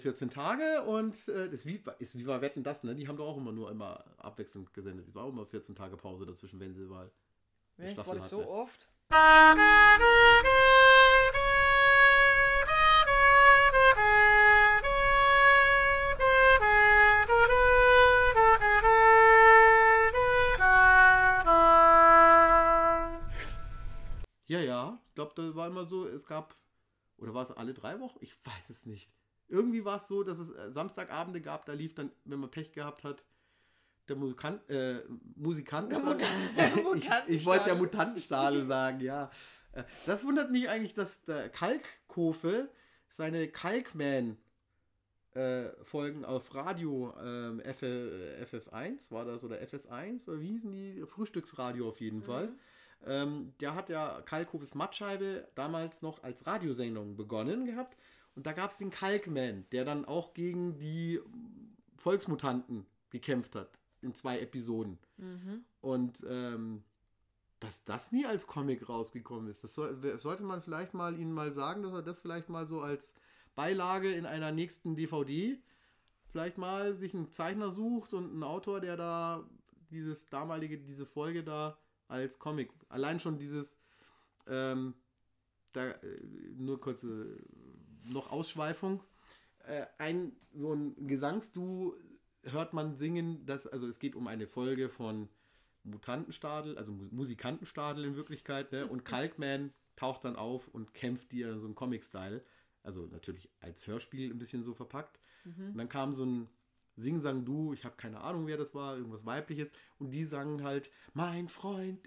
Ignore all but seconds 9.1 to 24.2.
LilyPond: \new Staff \with { instrumentName = "oboe" } { \time 4/4 \tempo 4 = 136 dis'4 gis'4 ais'4 c''4~ | c''4 cis''2. | dis''4 cis''4. c''8 gis'4~ | gis'4 cis''2. |
c''4 gis'4. ais'8 b'4~ | b'4 a'8 gis'8 a'2~ | a'4 b'4 fis'2 | e'1 | }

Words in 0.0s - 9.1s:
14 Tage und äh, das ist wie, ist wie bei Wetten das, ne? Die haben doch auch immer nur immer abwechselnd gesendet. Es war auch immer 14 Tage Pause dazwischen, wenn sie mal. Echt? War das so oft?